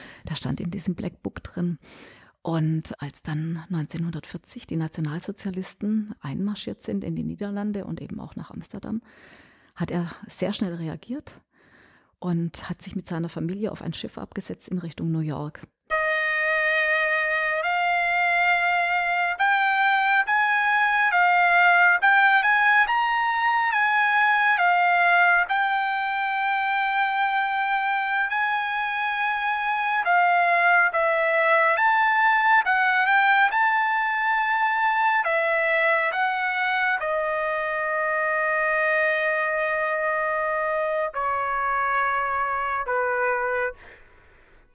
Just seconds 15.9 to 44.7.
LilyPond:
\new Staff \with { instrumentName = "trumpet" } { \time 4/4 \tempo 4 = 69 dis''2 f''2 | g''4 gis''4 f''4 g''8 gis''8 | ais''4 gis''4 f''4 g''4~ | g''2~ g''16 gis''4.~ gis''16~ |
gis''16 f''4 e''4 a''4 fis''8 g''16~ | g''16 a''2 e''4 fis''8.~ | fis''16 dis''2.~ dis''8.~ | dis''4 cis''2 b'4 | }